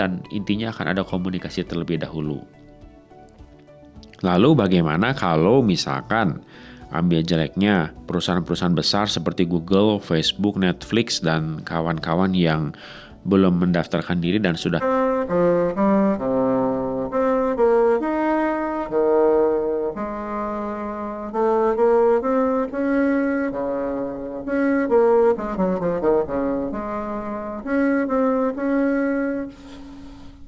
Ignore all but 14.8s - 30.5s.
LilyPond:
\new Staff \with { instrumentName = "bassoon" } { \time 4/4 \tempo 4 = 131 c'4 f4 g4 c4~ | c4 c'4 ais4 dis'4~ | dis'4 dis2~ dis16 gis8.~ | gis2~ gis16 a4 ais8.~ |
ais16 c'4 cis'4.~ cis'16 cis4~ | cis4 cis'4 ais4 gis8 fis8 | f8 dis8 cis4 gis2 | cis'4 c'4 cis'2 | }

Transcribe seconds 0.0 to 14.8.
dan intinya akan ada komunikasi terlebih dahulu. Lalu bagaimana kalau misalkan Ambil jeleknya, perusahaan-perusahaan besar seperti Google, Facebook, Netflix, dan kawan-kawan yang belum mendaftarkan diri dan sudah